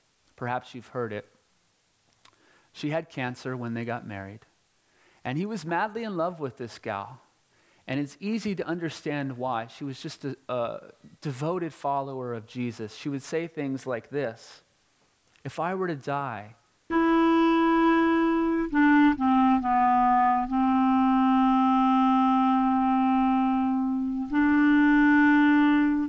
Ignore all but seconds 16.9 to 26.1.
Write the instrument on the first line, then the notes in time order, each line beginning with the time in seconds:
clarinet
16.90 E4
18.70 D4
19.16 C4
19.60 B3
20.47 C4
24.30 D4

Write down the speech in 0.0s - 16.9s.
Perhaps you've heard it. She had cancer when they got married. And he was madly in love with this gal. And it's easy to understand why. She was just a, a devoted follower of Jesus. She would say things like this If I were to die